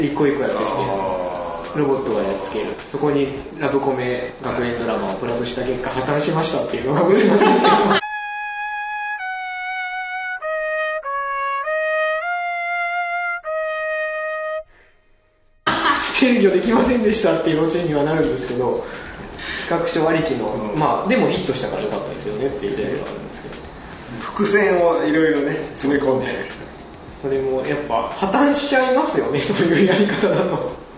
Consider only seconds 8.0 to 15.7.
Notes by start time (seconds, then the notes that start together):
8.00 G#5
9.18 F#5
10.40 D#5
11.03 C#5
11.63 D#5
12.21 F5
13.44 D#5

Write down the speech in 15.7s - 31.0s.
けど 制御できませんでしたっていうオチにはなるんですけど企画書ありきの、うん。まあでもヒットしたからよかったですよねっていう例ではあるんですけど。ー伏線をいろいろね詰め込んで。それもやっぱ破綻しちゃいますよねそういうやり方だと。